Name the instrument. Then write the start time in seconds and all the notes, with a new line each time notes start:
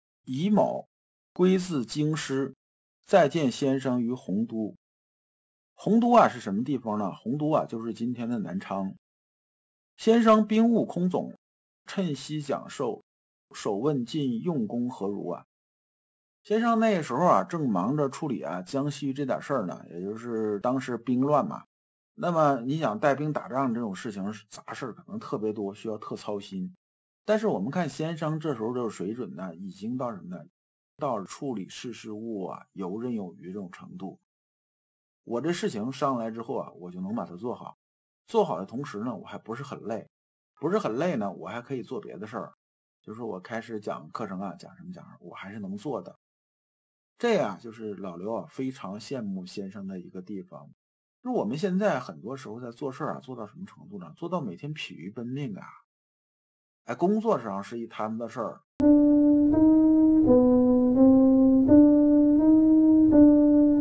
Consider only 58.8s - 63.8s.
tuba
58.80 D4
59.52 D#4
60.26 B3
60.95 C4
61.67 D4
62.38 D#4
63.11 D4